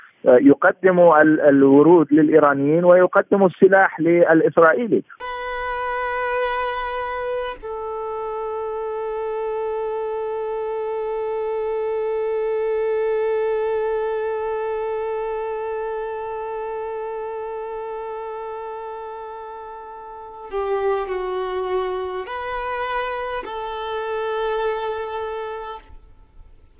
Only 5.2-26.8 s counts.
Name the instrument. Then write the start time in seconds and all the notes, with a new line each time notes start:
violin
5.20 B4
7.61 A4
20.50 G4
21.08 F#4
22.25 B4
23.44 A4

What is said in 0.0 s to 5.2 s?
آه، يقدم الورود للإيرانيين ويقدم السلاح للإسرائيلي،